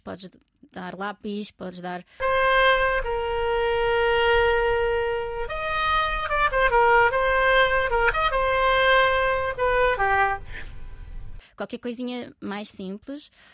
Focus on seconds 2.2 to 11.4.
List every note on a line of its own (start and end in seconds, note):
2.20 3.02 C5
3.04 5.48 A#4
5.48 6.29 D#5
6.29 6.49 D5
6.51 6.70 C5
6.70 7.11 A#4
7.11 7.90 C5
7.90 8.11 A#4
8.13 8.31 D#5
8.31 9.53 C5
9.57 9.97 B4
9.97 10.38 G4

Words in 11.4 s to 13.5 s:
qualquer coisinha mais simples